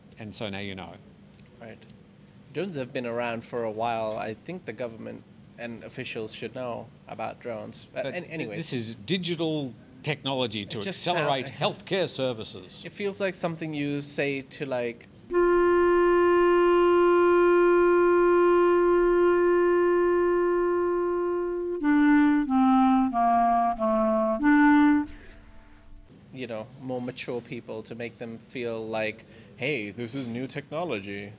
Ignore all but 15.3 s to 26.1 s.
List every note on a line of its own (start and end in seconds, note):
15.30 21.81 F4
21.81 22.46 D4
22.46 23.10 C4
23.10 23.75 A#3
23.76 24.39 A3
24.39 25.04 D4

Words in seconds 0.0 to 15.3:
And so now you know. Right. Drones have been around for a while. I think the government and officials should know about drones. But, But an- anyways, this is digital technology to accelerate sound- healthcare services. It feels like something you say to like,